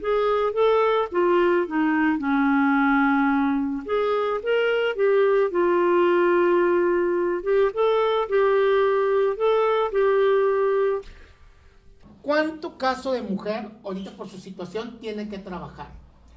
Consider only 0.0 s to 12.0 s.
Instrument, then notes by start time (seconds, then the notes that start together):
clarinet
0.00 G#4
0.53 A4
1.12 F4
1.66 D#4
2.18 C#4
3.85 G#4
4.42 A#4
4.95 G4
5.50 F4
7.43 G4
7.73 A4
8.29 G4
9.36 A4
9.91 G4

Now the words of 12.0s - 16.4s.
¿cuánto caso de mujer ahorita por su situación tiene que trabajar?